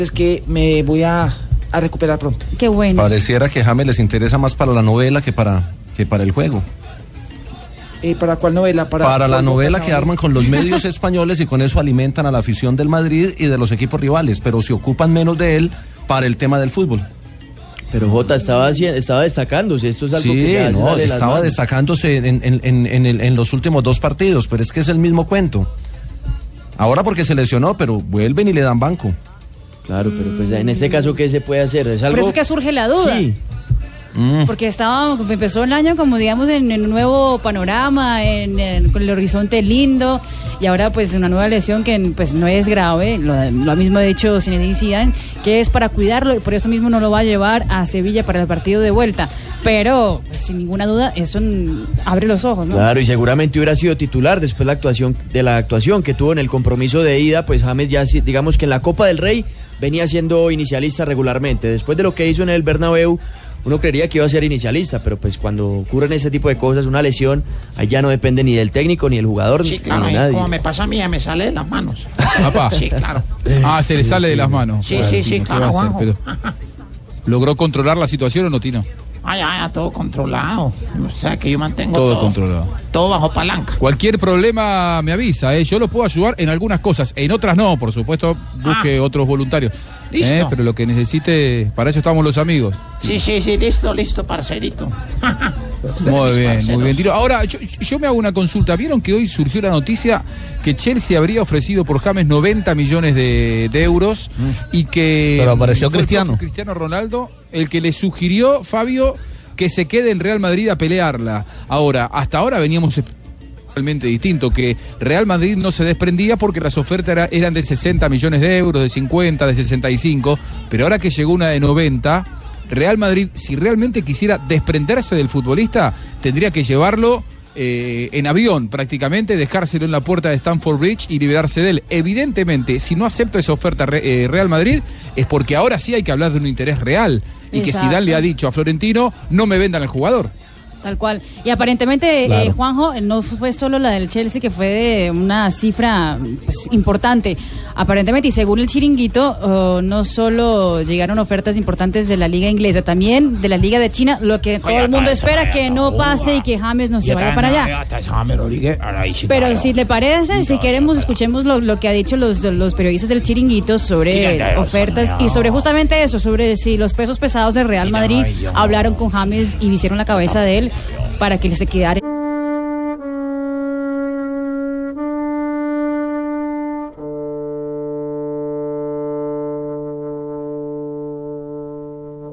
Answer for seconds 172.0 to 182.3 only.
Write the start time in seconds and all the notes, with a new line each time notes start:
172.00 D4
172.97 C#4
174.94 D4
176.96 D3